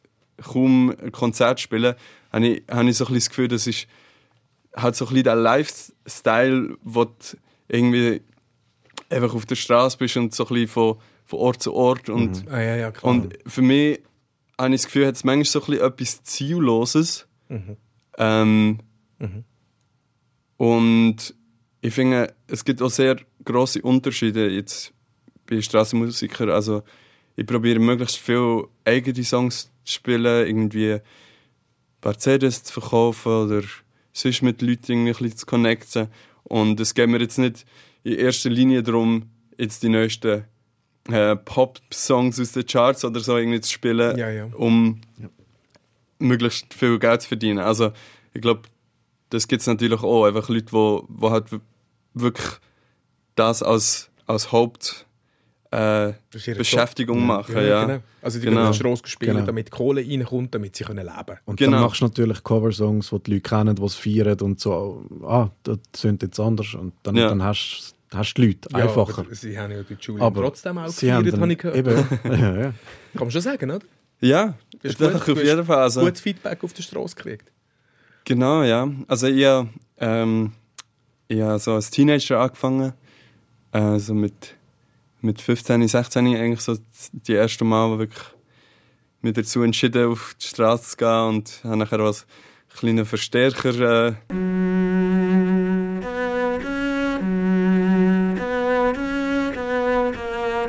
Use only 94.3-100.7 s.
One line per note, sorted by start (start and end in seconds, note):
94.30 96.02 F#3
96.02 96.60 B3
96.62 97.20 C#4
97.20 98.36 F#3
98.38 98.94 B3
98.94 99.53 C#4
99.55 100.13 B3
100.15 100.69 A#3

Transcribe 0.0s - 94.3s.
kaum Konzert spielen, habe ich, habe ich so ein bisschen das Gefühl, das ist halt so ein bisschen der Lifestyle, wo du irgendwie einfach auf der Straße bist und so ein bisschen von, von Ort zu Ort und, Ah, ja, ja, und für mich habe ich das Gefühl, hat es manchmal so ein bisschen etwas Zielloses. Ähm, Und ich finde, es gibt auch sehr große Unterschiede jetzt bei Straßenmusikern. Also ich probiere möglichst viel eigene Songs zu spielen, irgendwie ein paar CDs zu verkaufen oder sonst mit Leuten irgendwie ein bisschen zu connecten. Und es geht mir jetzt nicht in erster Linie darum, jetzt die neuesten äh, Pop-Songs aus den Charts oder so irgendwie zu spielen, Ja, ja. um möglichst viel Geld zu verdienen. Also ich glaube, das gibt es natürlich auch. Einfach Leute, die, halt wirklich das als, als Haupt äh, Das Beschäftigung Job. machen. Ja, Genau. Also die Genau. Straße spielen, Genau. damit Kohle reinkommt, damit sie können leben Und Genau. dann machst du natürlich Coversongs, die die Leute kennen, die es feiern und so, ah, das sind jetzt anders. Und dann, Ja. dann hast hast du die Leute Ja, einfacher. aber sie haben ja die Julie Aber trotzdem auch gefeiert, dann, habe ich gehört. Eben, ja, ja. Kann man schon sagen, oder? ja Ist doch, gut, auf hast jeden Fall. Also, Gutes Feedback auf der Straße gekriegt. Genau, ja. Also ich habe ähm, ich hab so als Teenager angefangen. Also mit, mit 15, 16 eigentlich so die ersten Mal wirklich mich dazu entschieden, auf die Straße zu gehen und habe nachher einen kleinen Verstärker äh,